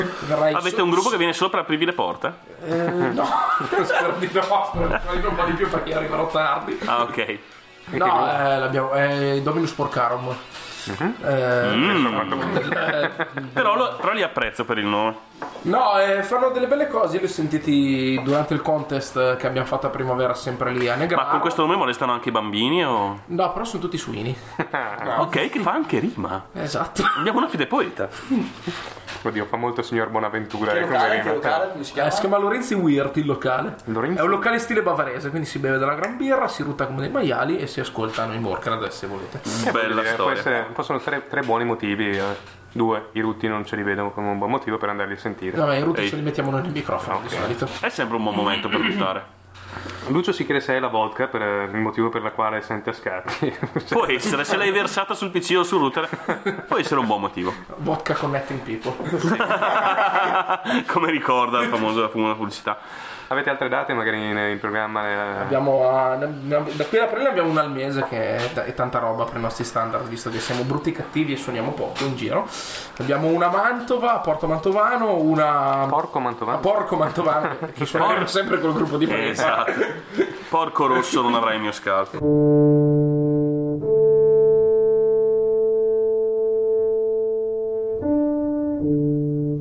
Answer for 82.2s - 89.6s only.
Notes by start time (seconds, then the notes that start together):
82.20 D3
83.80 A3
88.01 D4
88.80 D3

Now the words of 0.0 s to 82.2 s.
Verrai Avete so- un gruppo che viene solo per aprirvi le porte? Eh, no, spero di no, spero di no, un po' di più perché arriverò tardi. Ah, ok. No, eh, l'abbiamo. È Dominus Porcarum. Eh, Mm. eh, Però, lo- però li apprezzo per il nome. No, eh, fanno delle belle cose. Io li ho sentiti durante il contest che abbiamo fatto a primavera, sempre lì a Negraro. Ma con questo nome molestano anche i bambini o... No, però sono tutti suini. Ok, che fa anche rima. Esatto. Abbiamo una fide poeta. Oddio, fa molto signor Bonaventura. Che eh, come locale, che rima. locale, come si Eh, chiama? si chiama Lorenzi Weird il locale. Lorenzi? È un locale stile bavarese, quindi si beve della gran birra, si rutta come dei maiali e si ascoltano i Morcrad se volete. Bella Eh, storia. essere- possono essere tre buoni motivi. eh. Due, i rutti non ce li vedo come un buon motivo per andarli a sentire. Vabbè, i rutti Ehi. ce li mettiamo noi nel microfono di solito. È sempre un buon momento per buttare. Lucio si chiede se è la vodka per eh, il motivo per il quale sente a scatti. Può essere, se l'hai versata sul PC o sul router, può essere un buon motivo. Vodka Connecting People. Come ricorda il famoso la famosa pubblicità. Avete altre date magari in, in programma? eh? Abbiamo, ah, ne- ne- da qui ad aprile abbiamo una al mese che è, è tanta roba per i nostri standard, visto che siamo brutti e cattivi e suoniamo poco in giro. Abbiamo una a Mantova, a Porto Mantovano, una Porco a Mantovano. Porco Mantovano, che suoneremo sempre col gruppo di presa. Esatto. Porco rosso, non avrai il mio scalpo.